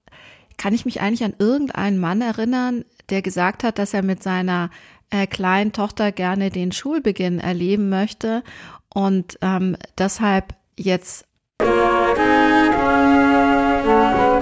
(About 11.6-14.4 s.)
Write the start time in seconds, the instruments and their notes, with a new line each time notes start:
11.60 cello A#3, double bass A#3, saxophone F4, flute C#5
12.14 double bass C4, cello D#4, saxophone G#4, flute G#5
12.71 cello C#4, double bass C#4, flute F5
13.83 double bass A3, saxophone A4, flute F#5
14.14 double bass G#3, saxophone B4